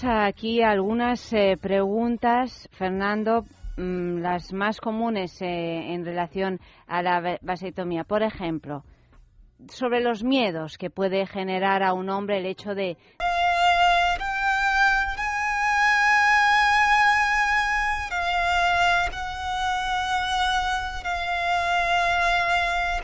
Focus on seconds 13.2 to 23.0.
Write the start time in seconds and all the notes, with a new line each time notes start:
13.20 F5
14.19 G5
15.17 G#5
18.10 F5
19.12 F#5
21.03 F5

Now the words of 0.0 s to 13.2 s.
aquí algunas eh, preguntas, Fernando, las más comunes eh, en relación a la va- vasectomía. Por ejemplo, sobre los miedos que puede generar a un hombre el hecho de,